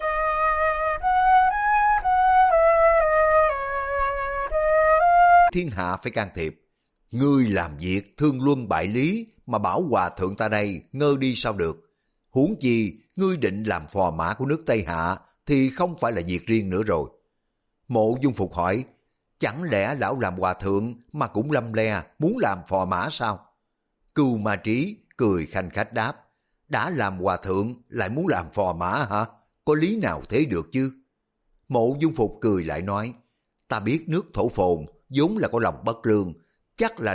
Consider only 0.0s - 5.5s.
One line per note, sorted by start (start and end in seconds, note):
0.00 0.99 D#5
1.00 1.50 F#5
1.50 2.00 G#5
2.02 2.50 F#5
2.50 3.00 E5
3.00 3.49 D#5
3.49 4.49 C#5
4.50 4.99 D#5
4.99 5.49 F5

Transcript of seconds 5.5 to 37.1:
thiên hạ phải can thiệp. Ngươi làm việc thương luân bại lý mà bảo hòa thượng ta đây ngơ đi sao được. Huống chi, ngươi định làm phò mã của nước Tây Hạ thì không phải là việc riêng nữa rồi. Mộ dung phục hỏi, chẳng lẽ lão làm hòa thượng mà cũng lâm le muốn làm phò mã sao? Cưu ma trí cười khanh khách đáp, đã làm hòa thượng lại muốn làm phò mã hả? Có lý nào thế được chứ? Mộ dung phục cười lại nói, ta biết nước thổ phồn vốn là có lòng bất lương, chắc là